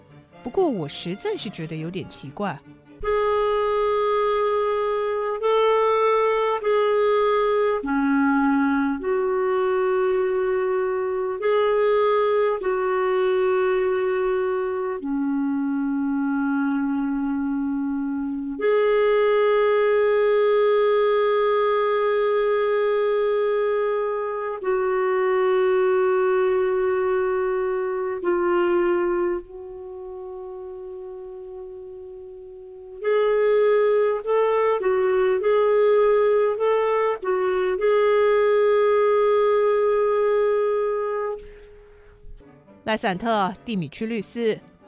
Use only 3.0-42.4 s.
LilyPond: \new Staff \with { instrumentName = "clarinet" } { \time 4/4 \tempo 4 = 50 gis'2 a'4 gis'4 | cis'4 fis'2 gis'4 | fis'2 cis'2~ | cis'4 gis'2.~ |
gis'2 fis'2~ | fis'4 f'4 fis'2~ | fis'4 gis'4 a'8 fis'8 gis'4 | a'8 fis'8 gis'2. | }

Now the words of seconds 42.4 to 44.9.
莱散特、蒂米屈律斯，